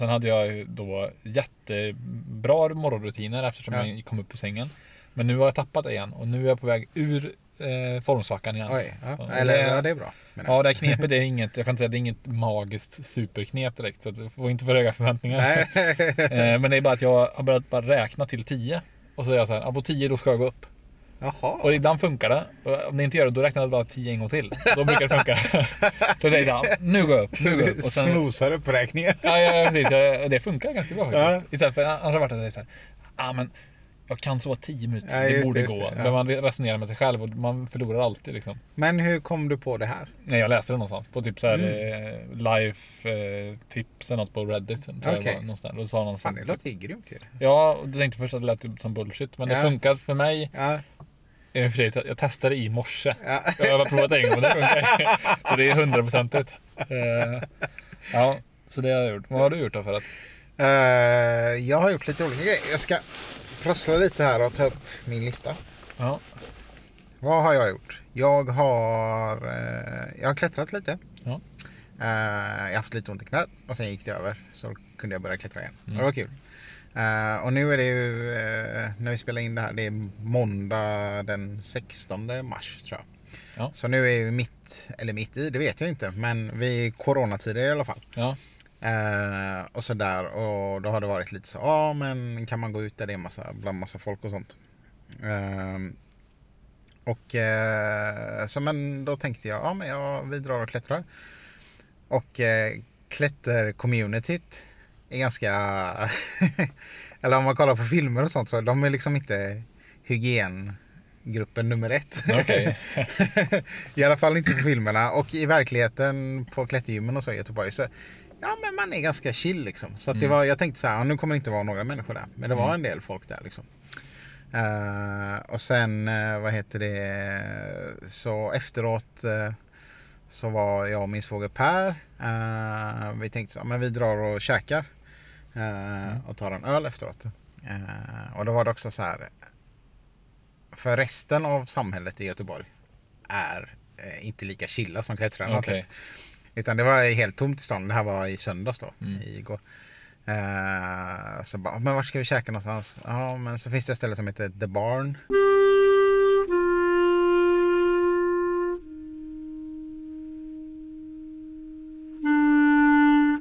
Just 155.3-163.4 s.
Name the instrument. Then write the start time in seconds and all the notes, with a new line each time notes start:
clarinet
155.30 G4
156.47 F4
158.77 D#4
162.22 D4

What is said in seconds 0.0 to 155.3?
Sen hade jag då jättebra morgonrutiner eftersom Ja. jag kom upp på sängen. Men nu har jag tappat det igen och nu är jag på väg ur eh, formsvackan igen. Oj, ja. Eller, det- ja, det är bra. Ja, det här knepet är inget, jag kan inte säga det är inget magiskt superknep direkt. Så du får inte för höga förväntningar. Eh, men det är bara att jag har börjat bara räkna till 10. Och så är jag så här, ja, på 10 då ska jag gå upp. Jaha. Och ibland funkar det. Och om det inte gör det, då räknar jag bara 10 en gång till. Då brukar det funka. så jag säger så här, nu går jag upp. Nu går jag upp. Och sen, Snosar uppräkningen. ja, ja, precis. Det funkar ganska bra faktiskt. Ja. Istället för annars har det varit att jag är så här, ah, men jag kan sova 10 minuter. Ja, det borde det, gå. det, ja. Men man resonerar med sig själv och man förlorar alltid liksom. Men hur kom du på det här? Nej, jag läste det någonstans på typ så här Mm. eh, life eh, tips eller något på Reddit. Tror jag Okej. det var, någonstans. Då sa någon Fan, som, det låter ju grymt ju. Ja, och jag tänkte först att det lät typ som bullshit. Men det Ja. funkar för mig. Ja. I och för sig, så Jag testade i morse. Ja. Jag har bara provat en gång men det funkar. Så det är hundraprocentigt. Eh, Ja, så det har jag gjort. Vad har du gjort då för att? Jag har gjort lite olika grejer. Jag ska prassla lite här och ta upp min lista. Ja, Vad har jag gjort? Jag har, eh, jag har klättrat lite. Ja. Eh, jag har haft lite ont i knät och sen gick det över. Så kunde jag börja klättra igen. Mm. Och det var kul. Eh, och nu är det ju, eh, när vi spelar in det här, det är måndag den 16 mars tror jag. Ja. Så nu är vi mitt, eller mitt i, det vet jag inte. Men vi är coronatider i alla fall. ja, Eh, och sådär. Och då har det varit lite så. Ja men kan man gå ut där det är massa, bland massa folk och sånt. Ehm, och eh, så men då tänkte jag. Ja men jag, vi drar och klättrar. Och eh, klätter-communityt är ganska... eller om man kollar på filmer och sånt så de är liksom inte hygiengruppen nummer ett. okej. I alla fall inte på filmerna. Och i verkligheten på klättergymmen och så i Göteborg så Ja men man är ganska chill liksom. Så det Mm. var, jag tänkte så här, nu kommer det inte vara några människor där. Men det var Mm. en del folk där liksom. Eh, och sen, eh, vad heter det, så efteråt eh, så var jag och min svåger Per. vi tänkte så, men vi drar och käkar. eh, Och tar en öl efteråt. Och då var det också så här. För resten av samhället i Göteborg är inte lika chilla som klättrarna. Okej. Typ. Utan det var helt tomt i stan. Det här var i söndags då. Mm. Igår. Eh, så bara, men vart ska vi käka någonstans? Ja, men så finns det ett ställe som heter The Barn.